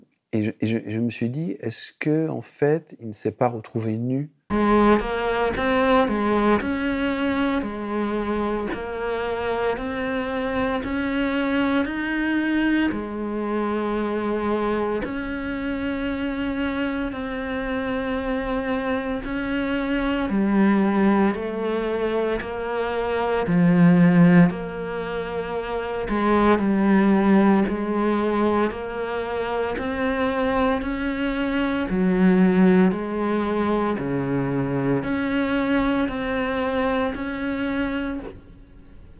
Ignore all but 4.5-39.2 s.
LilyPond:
\new Staff \with { instrumentName = "cello" } { \time 4/4 \tempo 4 = 57 gis8 ais8 c'8 gis8 cis'4 gis4 | ais4 c'4 cis'4 dis'4 | gis2 cis'2 | c'2 cis'4 g4 |
a4 ais4 f4 ais4~ | ais8 gis8 g4 gis4 ais4 | c'4 cis'4 fis4 gis4 | cis4 cis'4 c'4 cis'4 | }